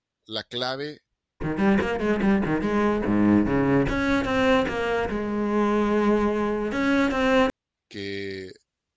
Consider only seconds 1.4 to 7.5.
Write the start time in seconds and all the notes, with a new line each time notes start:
1.42 D#3
1.58 G3
1.81 A#3
2.00 G#3
2.22 G3
2.45 D#3
2.61 G#3
3.06 G#2
3.46 C#3
3.89 C#4
4.24 C4
4.68 A#3
5.09 G#3
6.72 C#4
7.11 C4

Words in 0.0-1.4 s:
la clave